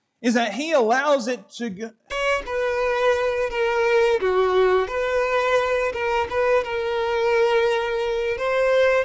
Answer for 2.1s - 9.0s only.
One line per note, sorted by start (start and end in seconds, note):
2.10 2.42 C#5
2.46 3.50 B4
3.50 4.19 A#4
4.20 4.87 F#4
4.87 5.92 B4
5.92 6.27 A#4
6.30 6.63 B4
6.63 8.37 A#4
8.37 9.04 C5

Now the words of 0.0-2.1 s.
is that He allows it to,